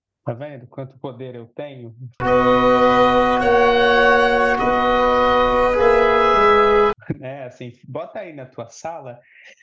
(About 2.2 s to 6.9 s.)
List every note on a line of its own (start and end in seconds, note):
2.20 3.41 B3
2.20 5.73 F#4
2.20 3.40 B4
2.20 3.40 D#5
3.40 4.58 A#3
3.40 4.57 C#5
3.40 4.58 F#5
4.58 5.78 B3
4.58 6.93 B4
4.58 5.76 D#5
5.74 6.33 A#3
5.74 6.91 G#4
5.74 6.93 E5
6.33 6.92 G#3